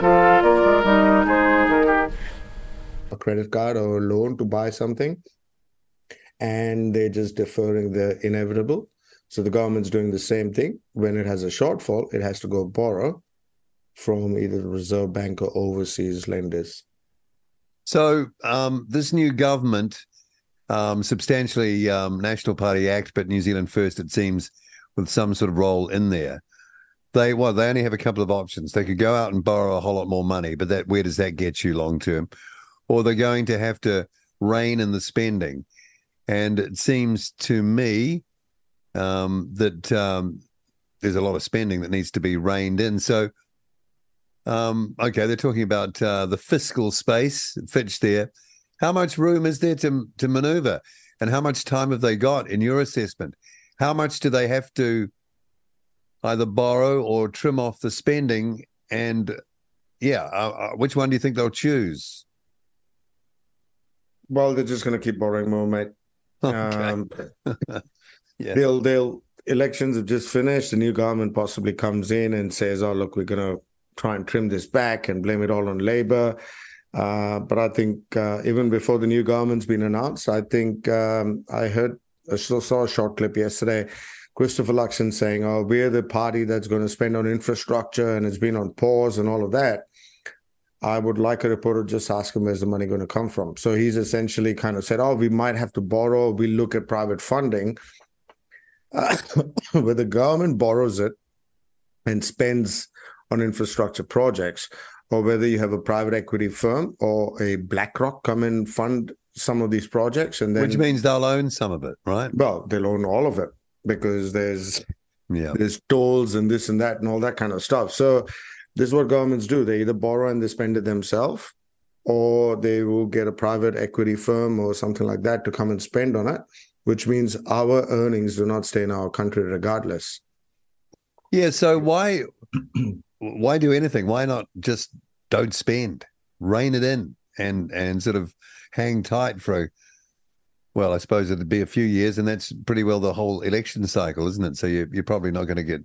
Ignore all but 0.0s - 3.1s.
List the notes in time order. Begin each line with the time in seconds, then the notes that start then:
0.00 F3 F4 A4 F5
0.41 A#3 A#4 D5
0.64 G#3
0.83 G3 D#4 D#5
1.25 G#3 G#4 C5
1.67 D#3 A#4
1.86 G4